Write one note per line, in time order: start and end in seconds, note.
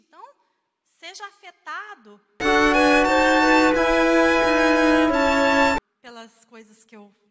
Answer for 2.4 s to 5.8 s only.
2.40 3.05 D4
2.40 3.74 F#4
2.40 2.74 A4
2.40 2.74 F#5
2.74 3.07 B4
2.74 3.04 G#5
3.04 3.73 D#4
3.04 3.41 C5
3.04 3.71 A5
3.42 5.09 B4
3.74 4.42 E4
3.74 5.77 E4
3.74 5.10 G#5
4.44 5.10 D#4
5.09 5.77 C#4
5.09 5.76 C#5
5.09 5.78 A5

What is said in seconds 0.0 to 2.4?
Então, seja afetado